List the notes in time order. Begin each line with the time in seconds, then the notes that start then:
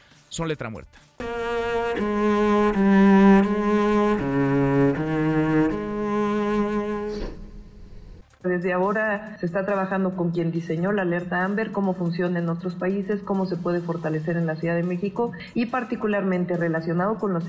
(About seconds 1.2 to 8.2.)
1.20 A#3
1.98 G#3
2.74 G3
3.44 G#3
4.19 C#3
4.96 D#3
5.70 G#3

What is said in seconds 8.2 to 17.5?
Desde ahora se está trabajando con quien diseñó la alerta AMBER, cómo funciona en otros países, cómo se puede fortalecer en la Ciudad de México y particularmente relacionado con las